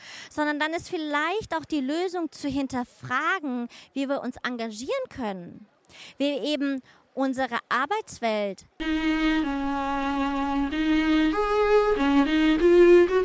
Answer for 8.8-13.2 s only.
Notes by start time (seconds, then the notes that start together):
8.80 D#4
9.43 C#4
10.71 D#4
11.32 G#4
11.96 C#4
12.25 D#4
12.60 F4
13.08 F#4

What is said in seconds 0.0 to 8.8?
sondern dann ist vielleicht auch die Lösung zu hinterfragen, wie wir uns engagieren können. Wie wir eben unsere Arbeitswelt